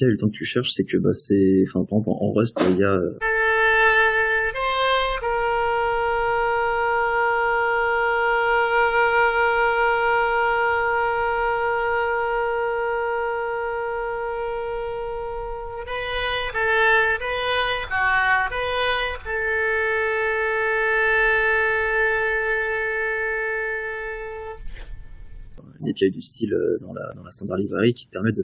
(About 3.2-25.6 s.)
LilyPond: \new Staff \with { instrumentName = "oboe" } { \time 4/4 \tempo 4 = 90 a'2 c''4 ais'4~ | ais'1~ | ais'1~ | ais'1~ |
ais'2. b'4 | a'4 b'4 fis'4 b'4 | a'1~ | a'1 | }